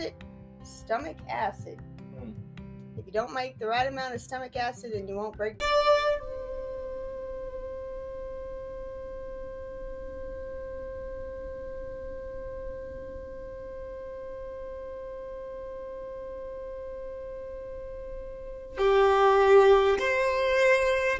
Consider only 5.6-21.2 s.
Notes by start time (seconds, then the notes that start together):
5.60 D5
6.19 C5
18.78 G4
19.99 C5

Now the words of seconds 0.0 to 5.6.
it? Stomach acid. Mm. If you don't make the right amount of stomach acid, then you won't break